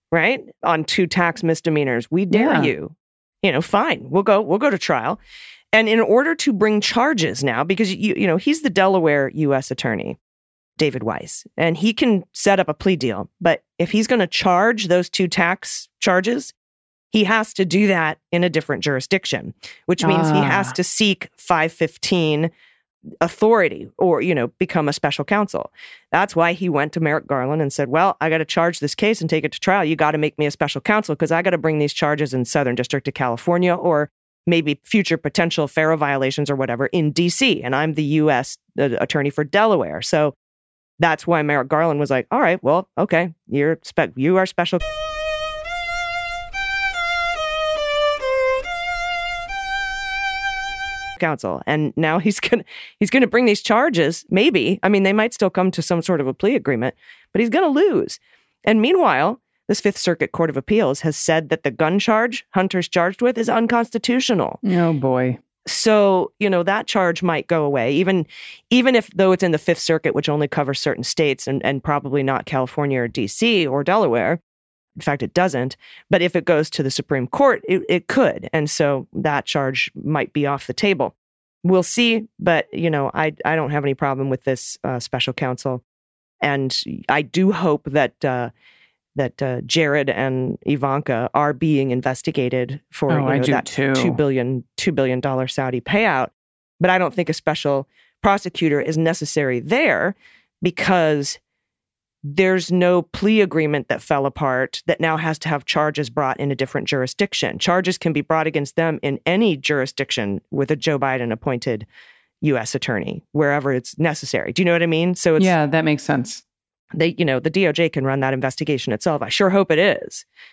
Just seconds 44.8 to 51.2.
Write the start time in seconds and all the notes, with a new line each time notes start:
44.80 D#5
45.64 F5
46.53 G5
46.93 F5
47.35 D#5
47.77 D5
48.20 C5
48.64 F5
49.48 G5